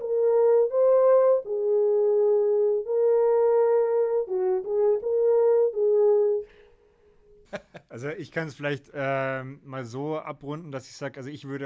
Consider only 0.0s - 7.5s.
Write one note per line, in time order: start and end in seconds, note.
0.00 0.70 A#4
0.70 1.41 C5
1.45 2.85 G#4
2.85 4.27 A#4
4.27 4.63 F#4
4.64 5.00 G#4
5.02 5.73 A#4
5.73 6.44 G#4